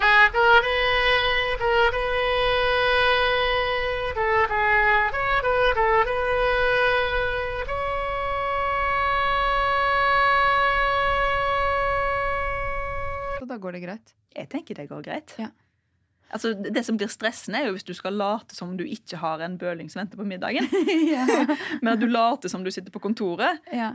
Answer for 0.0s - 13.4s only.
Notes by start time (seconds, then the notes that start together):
0.00 G#4
0.33 A#4
0.62 B4
1.59 A#4
1.91 B4
4.15 A4
4.49 G#4
5.12 C#5
5.43 B4
5.75 A4
6.05 B4
7.67 C#5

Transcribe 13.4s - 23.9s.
Og da går det greit. Jeg tenker det går greit. Ja. Altså, Det som blir stressende, er jo hvis du skal late som du ikke har en bøling som venter på middagen. Men at du later som du sitter på kontoret, ja.